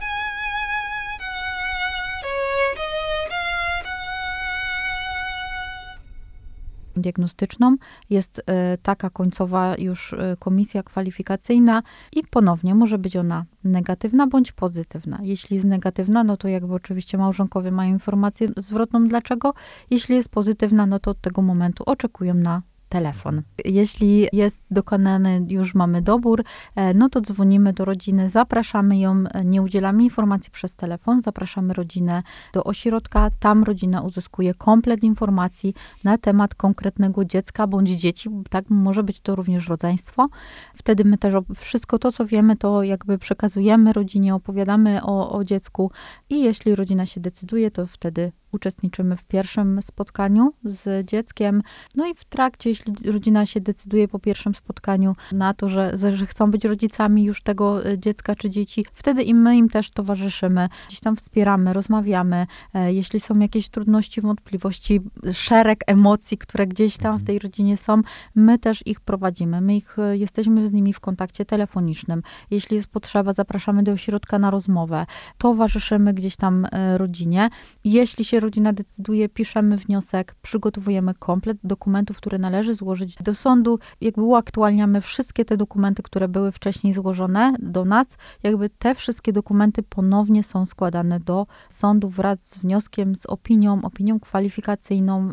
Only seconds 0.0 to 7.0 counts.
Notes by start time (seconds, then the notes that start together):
0.00 G#5
1.18 F#5
2.22 C#5
2.75 D#5
3.30 F5
3.84 F#5